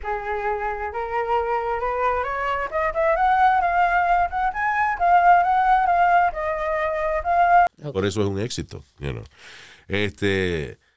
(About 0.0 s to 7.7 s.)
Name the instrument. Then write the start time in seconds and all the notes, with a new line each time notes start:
flute
0.03 G#4
0.92 A#4
1.80 B4
2.23 C#5
2.70 D#5
2.93 E5
3.16 F#5
3.61 F5
4.30 F#5
4.53 G#5
4.98 F5
5.43 F#5
5.86 F5
6.32 D#5
7.23 F5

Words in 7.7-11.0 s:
Ok. Por eso es un éxito. You know. este,